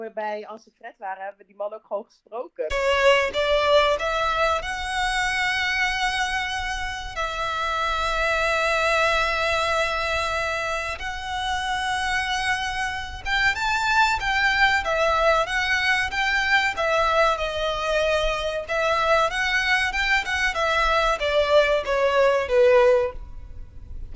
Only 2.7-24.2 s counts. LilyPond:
\new Staff \with { instrumentName = "violin" } { \time 4/4 \tempo 4 = 94 cis''4 d''4 e''4 fis''4~ | fis''2. e''4~ | e''1~ | e''4 fis''2.~ |
fis''8 g''8 a''4 g''4 e''4 | fis''4 g''4 e''4 dis''4~ | dis''4 e''4 fis''4 g''8 fis''8 | e''4 d''4 cis''4 b'4 | }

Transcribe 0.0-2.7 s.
we bij Ans en Fred waren, hebben we die man ook gewoon gesproken.